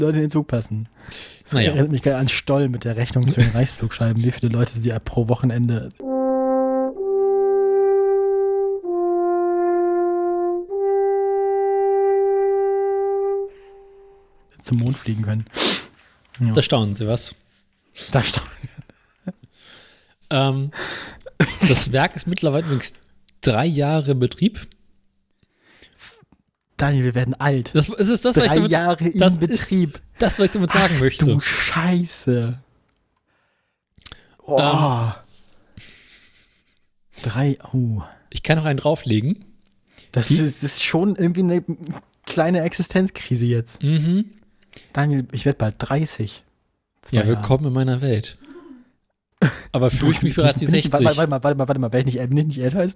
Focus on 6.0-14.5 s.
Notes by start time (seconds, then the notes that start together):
6.00 C4
6.95 G4
8.83 F4
10.69 G4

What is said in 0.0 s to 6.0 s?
Leute in den Zug passen. Das Naja. erinnert mich gerade an Stoll mit der Rechnung zu den Reichsflugscheiben, wie viele Leute sie pro Wochenende